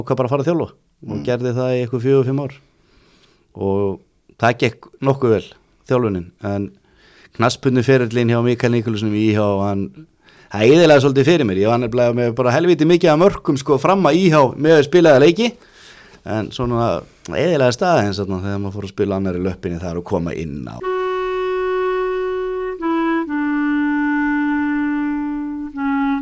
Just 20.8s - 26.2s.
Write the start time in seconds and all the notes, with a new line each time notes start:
20.81 F#4
22.78 E4
23.25 D4
25.73 C#4